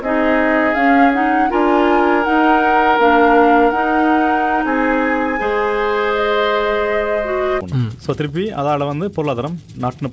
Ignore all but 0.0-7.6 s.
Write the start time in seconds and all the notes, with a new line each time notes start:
0.00 C4 D#4 G#4 D#5
0.74 C#4 F5
1.13 D#4 F#5
1.49 D4 F4 A#4 G#5
2.24 D#4 F#5
2.98 A#3 D4 F5
3.70 D#4 F#5
4.64 C4 G#4 G#5
5.38 G#3 G#4 C5
6.15 D#5
7.24 F#4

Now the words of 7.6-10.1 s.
பண்ணும் ஸோ திருப்பி அதால் வந்து பொருளாதாரம் நாட்டின